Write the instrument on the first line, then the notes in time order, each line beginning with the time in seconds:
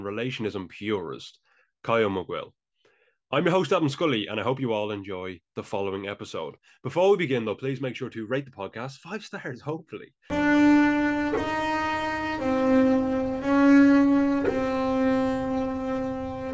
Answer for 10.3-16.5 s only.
double bass
10.30 D4
11.36 D#4
12.39 C4
13.42 C#4
14.47 C4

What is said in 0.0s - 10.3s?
relationism purist, Caio Miguel. I'm your host, Adam Scully, and I hope you all enjoy the following episode. Before we begin, though, please make sure to rate the podcast five stars, hopefully.